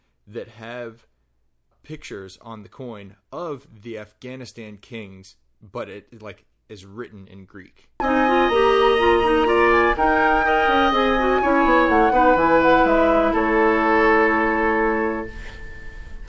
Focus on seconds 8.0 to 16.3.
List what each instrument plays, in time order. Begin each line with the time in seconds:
8.00 bassoon C4, clarinet D#4, oboe D#5, flute G#5
8.27 clarinet F4
8.48 bassoon A#3, clarinet G4, flute A#5
8.98 clarinet F4
9.23 clarinet D#4
9.45 clarinet F4, oboe D5
9.71 flute G#5
9.97 bassoon D#4, clarinet D#4, oboe A#4, flute G5
10.44 clarinet A#4, oboe D#5
10.67 bassoon C#4
10.91 bassoon C4, clarinet G#4, flute G#5
11.18 clarinet F#4
11.41 bassoon C#4, clarinet E4, oboe C#5
11.65 bassoon B3
11.88 bassoon A3, flute F#5
12.10 bassoon B3, clarinet D#4, oboe B4
12.35 bassoon E3, clarinet E4, flute G#5
12.62 flute F#5
12.84 bassoon G#3, flute E5
13.33 bassoon A3, oboe A4, flute C#5